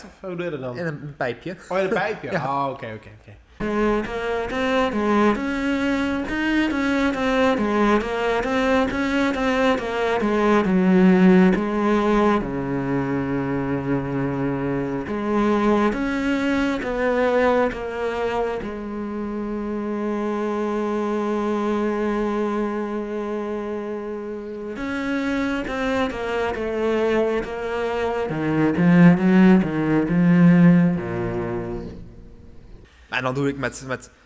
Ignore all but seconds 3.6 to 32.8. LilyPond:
\new Staff \with { instrumentName = "cello" } { \time 4/4 \tempo 4 = 68 gis8 ais8 c'8 gis8 cis'4 dis'8 cis'8 | c'8 gis8 ais8 c'8 cis'8 c'8 ais8 gis8 | fis4 gis4 cis2~ | cis4 gis4 cis'4 b4 |
ais4 gis2.~ | gis1 | cis'4 c'8 ais8 a4 ais4 | dis8 f8 fis8 dis8 f4 ais,4 | }